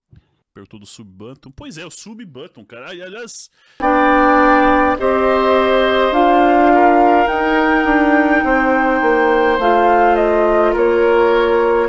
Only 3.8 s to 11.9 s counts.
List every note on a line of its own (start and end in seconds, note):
3.80 4.95 B3
3.80 4.97 D4
3.80 4.97 D5
3.80 4.96 G5
4.98 6.11 C4
4.98 6.13 G4
4.98 6.72 C5
4.98 6.13 D#5
6.11 7.26 D4
6.11 7.26 F4
6.11 7.27 F5
6.74 8.44 A#4
7.26 9.57 D#4
7.26 7.84 D#4
7.26 9.58 G5
7.84 8.42 D4
8.43 9.01 C4
8.43 10.72 C5
9.01 9.58 A#3
9.58 10.74 A3
9.58 11.88 F4
9.58 10.15 F5
10.15 10.73 D#5
10.72 11.88 A#3
10.72 11.87 A#4
10.72 11.88 C#5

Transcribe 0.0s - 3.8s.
Perguntou do Sub-Button. Pois é, o Sub-Button, cara. Aliás,